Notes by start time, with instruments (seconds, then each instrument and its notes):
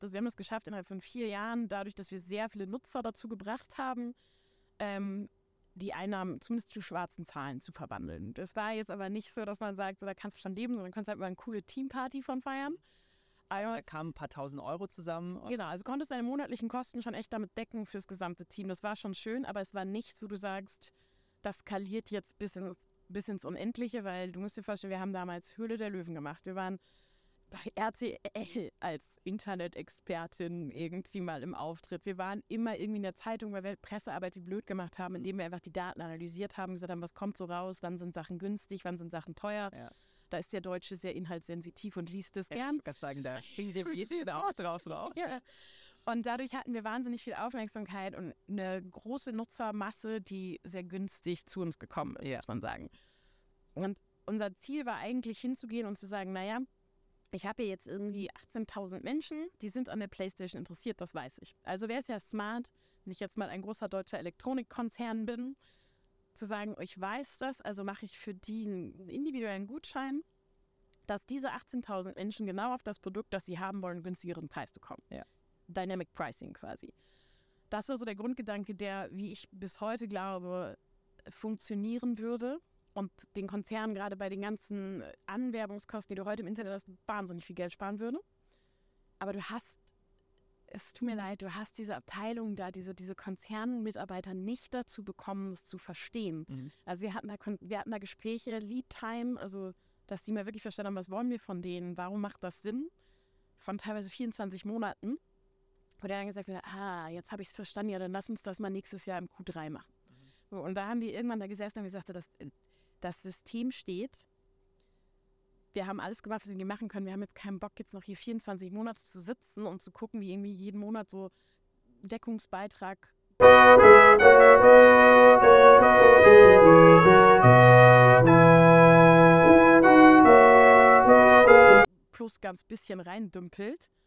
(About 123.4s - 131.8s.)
123.40 tuba B3, trombone F#4, horn B4, trumpet D#5
123.78 tuba G#3, trombone G#4, trumpet E5
124.18 tuba A#3, trombone F#4, horn C#5, trumpet F#5
124.39 trumpet E5
124.58 tuba B3, horn B4, trumpet D#5
125.41 tuba A#3, trumpet C#5, horn C#5
125.78 tuba B3, horn B4, trumpet D#5
126.00 tuba A#3
126.23 tuba G#3, trombone G#4
126.43 tuba F#3
126.61 tuba E3, trumpet C#5
127.02 tuba F#3, trombone F#4, horn A#4
127.41 tuba B2, horn B4, trumpet D#5
128.21 tuba E3, trombone E4, trumpet G#5
129.46 tuba E4
129.82 tuba D#4, trombone F#4, trumpet F#5
130.24 tuba A#3, horn C#5, trumpet E5
131.05 tuba B3, horn B4, trumpet D#5
131.45 tuba A#3, trombone G#4, trumpet F5
131.69 tuba G#3